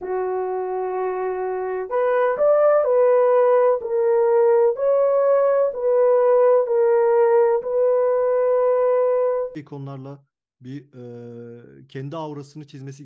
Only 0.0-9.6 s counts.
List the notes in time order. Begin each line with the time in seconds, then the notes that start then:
0.01 F#4
1.89 B4
2.37 D5
2.84 B4
3.81 A#4
4.76 C#5
5.73 B4
6.66 A#4
7.62 B4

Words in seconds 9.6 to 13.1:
ikonlarla bir e, kendi aurasını çizmesi